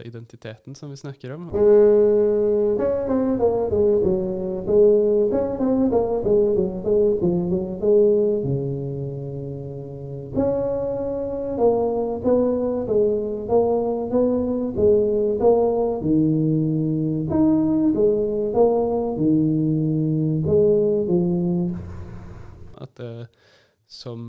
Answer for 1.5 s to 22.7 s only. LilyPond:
\new Staff \with { instrumentName = "tuba" } { \time 4/4 \tempo 4 = 95 gis2 cis'8 c'8 ais8 gis8 | fis4 gis4 cis'8 c'8 ais8 gis8 | fis8 gis8 f8 fis8 gis4 cis4~ | cis2 cis'2 |
ais4 b4 gis4 ais4 | b4 gis4 ais4 dis4~ | dis4 dis'4 gis4 ais4 | dis2 gis4 f4 | }